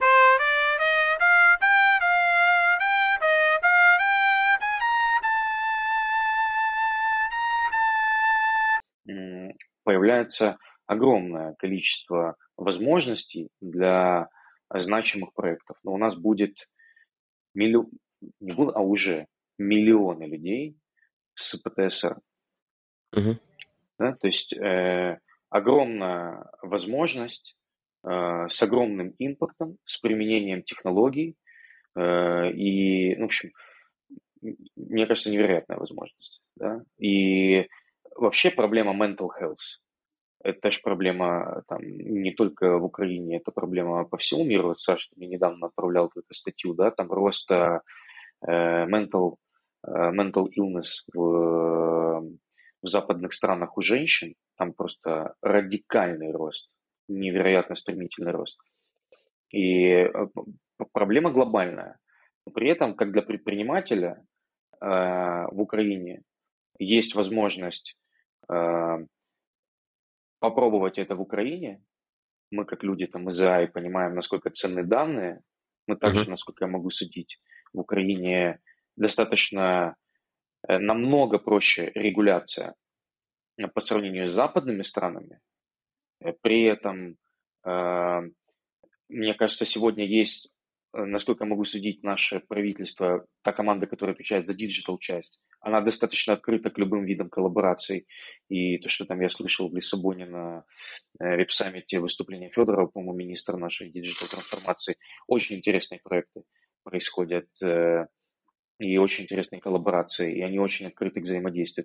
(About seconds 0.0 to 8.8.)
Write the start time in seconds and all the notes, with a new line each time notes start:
0.01 C5
0.38 D5
0.78 D#5
1.19 F5
1.61 G5
2.00 F5
2.79 G5
3.21 D#5
3.62 F5
3.99 G5
4.60 G#5
4.80 A#5
5.22 A5
7.30 A#5
7.71 A5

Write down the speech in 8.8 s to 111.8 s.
э, появляется огромное количество возможностей для значимых проектов. Но у нас будет миллион, не буду, а уже миллионы людей с ПТСР. Угу. Да? То есть э, огромная возможность э, с огромным импактом, с применением технологий. Э, и, ну, в общем, мне кажется, невероятная возможность. Да? И вообще проблема mental health– это же проблема там, не только в Украине, это проблема по всему миру. Вот Саша мне недавно отправлял какую-то статью, да, там роста э, mental, э, mental illness в в западных странах у женщин, там просто радикальный рост, невероятно стремительный рост. И э, проблема глобальная. При этом, как для предпринимателя э, в Украине есть возможность э, попробовать это в Украине. Мы, как люди там из АИ, понимаем, насколько ценны данные. Мы также, uh-huh. насколько я могу судить, в Украине достаточно намного проще регуляция э, по сравнению с западными странами. Э, при этом, мне кажется, сегодня есть, насколько я могу судить, наше правительство, та команда, которая отвечает за digital часть, она достаточно открыта к любым видам коллабораций. И то, что там я слышал в Лиссабоне на Web Summit е выступления Федорова, по-моему, министра нашей digital трансформации, очень интересные проекты происходят и очень интересные коллаборации, и они очень открыты к взаимодействию.